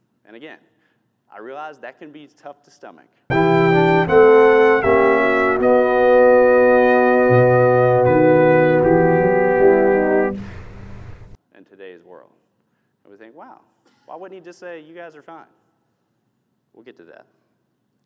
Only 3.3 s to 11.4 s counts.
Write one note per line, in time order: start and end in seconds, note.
3.30 4.06 E3
3.30 3.71 E4
3.30 4.07 G4
3.30 4.06 G5
3.71 4.06 D4
4.06 4.83 A3
4.06 4.82 C4
4.06 4.82 A4
4.06 4.82 F#5
4.82 5.59 A#3
4.82 5.59 C#4
4.82 5.20 G4
4.82 5.58 E5
5.20 9.57 F#4
5.59 7.29 B3
5.59 10.34 B3
5.59 8.04 D#5
7.29 8.05 B2
8.04 8.82 D#3
8.04 8.80 B4
8.83 9.19 E3
8.83 10.35 G4
9.19 9.57 F#3
9.58 10.34 G3
9.58 9.92 E4
9.92 10.30 D#4